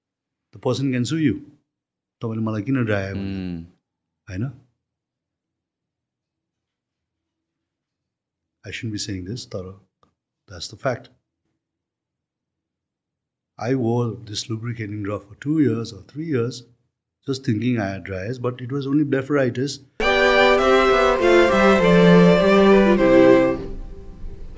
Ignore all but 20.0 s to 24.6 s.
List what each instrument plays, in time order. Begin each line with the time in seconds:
20.00 cello B3, viola G4, violin D5 G5
20.57 cello C4, violin C5 E5
20.90 cello B3
21.19 cello A3, viola F4, violin F5
21.47 cello G3, viola G4, violin E5
21.79 cello F3, viola A4, violin D5
22.39 cello G3, viola G4
22.70 violin B4
22.85 viola F4
22.96 cello C3, viola E4, violin G4 C5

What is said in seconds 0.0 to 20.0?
the person can sue you. तपाईँले मलाई किन dry आयो Mm. होइन I shouldn't be saying this, तर that's the fact. I wore this lubricating drop for two years or three years, just thinking I had dry eyes, but it was only blepharitis